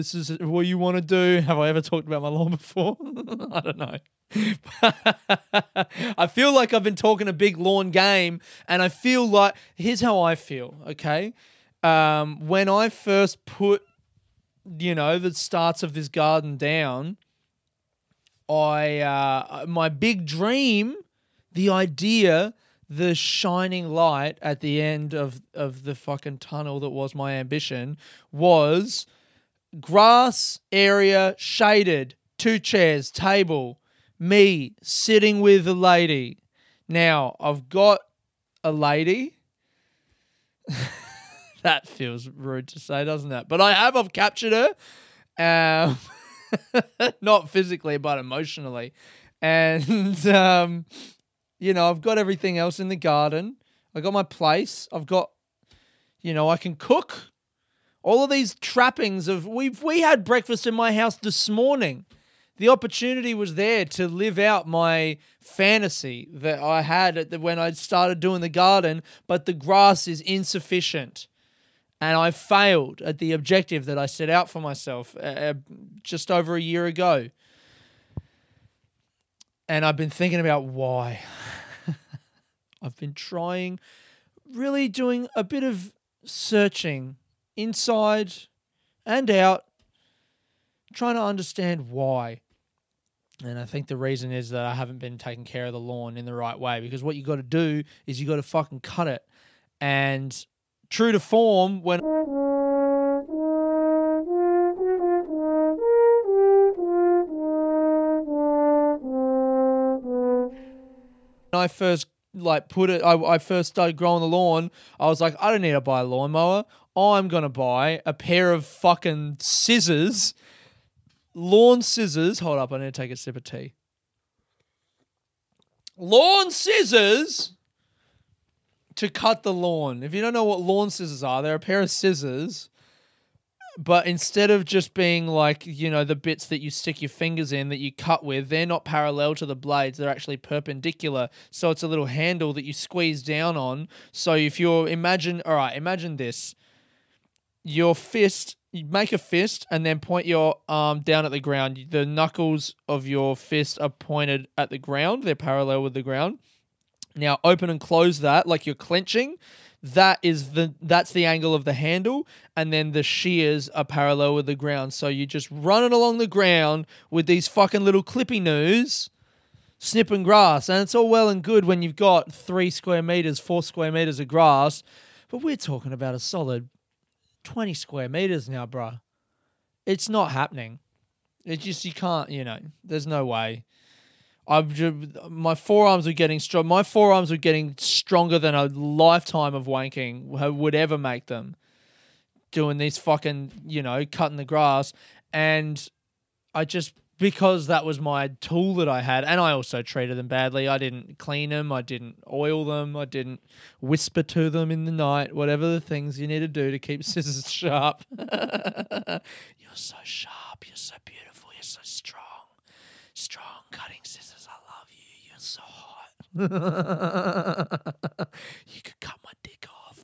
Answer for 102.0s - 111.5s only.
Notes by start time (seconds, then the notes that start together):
102.00 D#4
102.24 C#4
103.28 D#4
104.25 F4
104.76 F#4
104.98 F4
105.27 D#4
105.77 A#4
106.23 G4
106.77 F4
107.27 D#4
108.25 D4
109.01 C4
110.02 B3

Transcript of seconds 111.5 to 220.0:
I first like put it, I, I first started growing the lawn, I was like, I don't need to buy a lawnmower. I'm gonna buy a pair of fucking scissors lawn scissors. Hold up, I need to take a sip of tea. Lawn scissors to cut the lawn. If you don't know what lawn scissors are, they're a pair of scissors. But instead of just being like, you know, the bits that you stick your fingers in that you cut with, they're not parallel to the blades. They're actually perpendicular. So it's a little handle that you squeeze down on. So if you're, imagine, all right, imagine this. Your fist you make a fist and then point your arm down at the ground. The knuckles of your fist are pointed at the ground, they're parallel with the ground. Now open and close that like you're clenching. That is the that's the angle of the handle, and then the shears are parallel with the ground. So you're just running along the ground with these fucking little clippy news, snipping grass, and it's all well and good when you've got three square meters, four square meters of grass. But we're talking about a solid 20 square meters now, bro. It's not happening. It's just you can't, you know. There's no way. I've just, my forearms were getting strong. My forearms were getting stronger than a lifetime of wanking would ever make them. Doing these fucking, you know, cutting the grass, and I just because that was my tool that I had, and I also treated them badly. I didn't clean them, I didn't oil them, I didn't whisper to them in the night, whatever the things you need to do to keep scissors sharp. you're so sharp, you're so beautiful, you're so strong. Strong cutting scissors, I love you, you're so hot. you could cut my dick off,